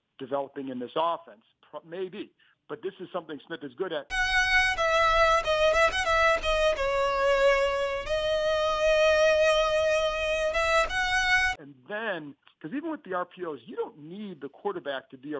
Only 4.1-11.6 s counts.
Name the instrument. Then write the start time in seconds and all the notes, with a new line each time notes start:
violin
4.10 F#5
4.77 E5
5.44 D#5
5.73 E5
5.92 F#5
6.05 E5
6.42 D#5
6.76 C#5
8.06 D#5
10.53 E5
10.89 F#5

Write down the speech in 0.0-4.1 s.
developing in this offense, maybe. But this is something Smith is good at.